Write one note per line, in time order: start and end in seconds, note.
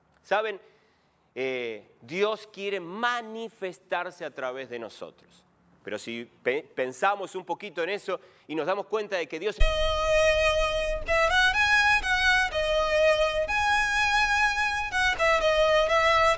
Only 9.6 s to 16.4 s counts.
9.60 11.02 D#5
11.07 11.30 E5
11.30 11.53 F#5
11.53 12.02 G#5
12.02 12.50 F#5
12.51 13.47 D#5
13.47 14.91 G#5
14.91 15.15 F#5
15.18 15.40 E5
15.40 15.88 D#5
15.88 16.37 E5